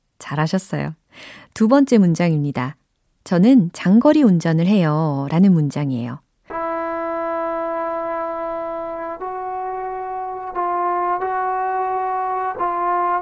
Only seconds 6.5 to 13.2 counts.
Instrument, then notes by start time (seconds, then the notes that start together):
trombone
6.50 E4
9.19 F#4
10.54 F4
11.20 F#4
12.58 F4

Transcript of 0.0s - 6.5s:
잘하셨어요. 두 번째 문장입니다. 저는 장거리 운전을 해요. 라는 문장이에요.